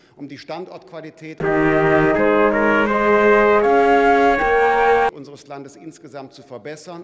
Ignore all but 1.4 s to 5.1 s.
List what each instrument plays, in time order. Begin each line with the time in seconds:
1.40 cello D#3, horn D#4, trumpet G4, flute D#5
2.14 cello G#3, trumpet G#4, flute C5
2.50 trumpet A#4, flute C#5
2.86 horn G#4, trumpet C5, flute D#5
3.61 cello C#4, trumpet C#5, flute F5
4.38 cello A#3, horn A#4, flute G5